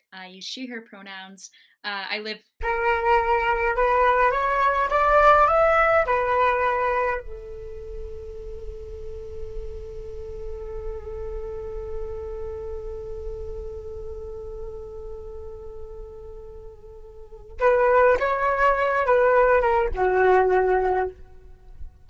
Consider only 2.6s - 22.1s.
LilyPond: \new Staff \with { instrumentName = "flute" } { \time 4/4 \tempo 4 = 104 ais'2 b'4 cis''4 | d''4 e''4 b'2 | a'1~ | a'1~ |
a'1~ | a'1~ | a'2 b'4 cis''4~ | cis''8 b'4 ais'8 fis'2 | }